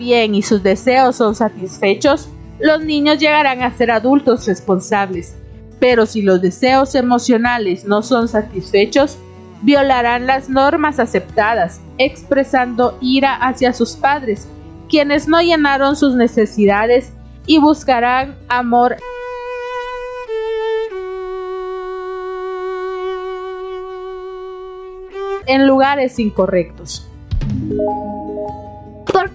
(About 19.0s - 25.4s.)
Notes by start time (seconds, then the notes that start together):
19.00 B4
20.26 A4
20.90 F#4
25.12 G4